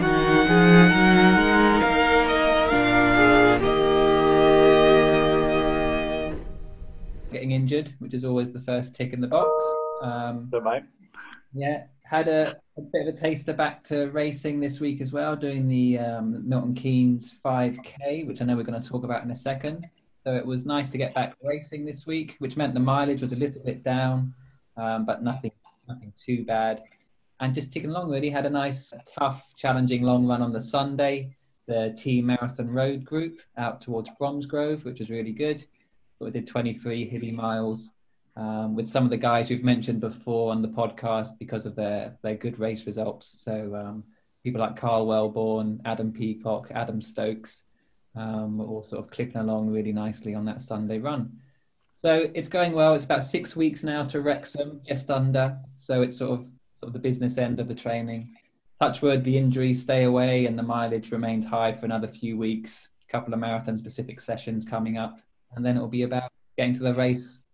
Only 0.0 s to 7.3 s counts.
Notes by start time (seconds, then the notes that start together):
0.00 D#3 D#4 F#4 F#5
0.47 F3 G#4
0.90 F#3 A#4
1.36 G#3
1.80 A#3 F5
2.27 D#5
2.68 A#2 D4 F5
3.16 G#4
3.60 D#3 A#3 G4 D#5